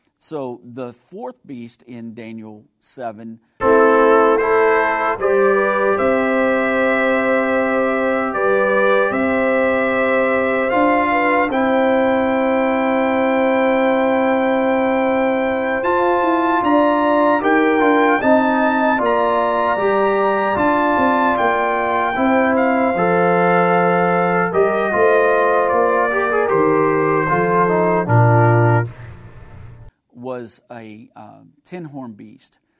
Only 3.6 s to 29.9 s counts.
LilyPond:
<<
  \new Staff \with { instrumentName = "trumpet" } { \time 4/4 \tempo 4 = 76 a'4 c''4 d''4 e''4~ | e''2 d''4 e''4~ | e''4 f''4 g''2~ | g''2.~ g''8 a''8~ |
a''8 ais''4 g''4 a''4 ais''8~ | ais''4. a''4 g''4. | f''2~ f''8 dis''4. | d''4 c''2 ais'4 | }
  \new Staff \with { instrumentName = "horn" } { \time 4/4 e'4 a'4 c''8 b'8 c''4~ | c''2 b'4 c''4~ | c''4. b'8 c''2~ | c''1~ |
c''8 d''4 ais'4 dis''4 d''8~ | d''2.~ d''8 c''8~ | c''2~ c''8 ais'8 c''4~ | c''8 ais'4. a'4 f'4 | }
  \new Staff \with { instrumentName = "trombone" } { \time 4/4 c'4 e'4 g'2~ | g'1~ | g'4 f'4 e'2~ | e'2.~ e'8 f'8~ |
f'4. g'8 f'8 dis'4 f'8~ | f'8 g'4 f'2 e'8~ | e'8 a'2 g'8 f'4~ | f'8 g'16 gis'16 g'4 f'8 dis'8 d'4 | }
  \new Staff \with { instrumentName = "tuba" } { \time 4/4 a2 g4 c'4~ | c'2 g4 c'4~ | c'4 d'4 c'2~ | c'2.~ c'8 f'8 |
e'8 d'4 dis'8 d'8 c'4 ais8~ | ais8 g4 d'8 c'8 ais4 c'8~ | c'8 f2 g8 a4 | ais4 dis4 f4 ais,4 | }
>>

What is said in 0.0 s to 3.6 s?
So the fourth beast in Daniel 7